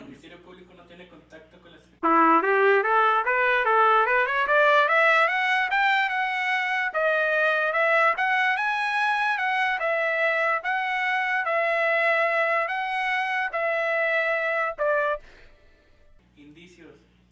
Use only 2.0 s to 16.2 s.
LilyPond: \new Staff \with { instrumentName = "trumpet" } { \time 4/4 \tempo 4 = 146 e'4 g'4 a'4 b'4 | a'4 b'8 cis''8 d''4 e''4 | fis''4 g''4 fis''2 | dis''2 e''4 fis''4 |
gis''2 fis''4 e''4~ | e''4 fis''2 e''4~ | e''2 fis''2 | e''2. d''4 | }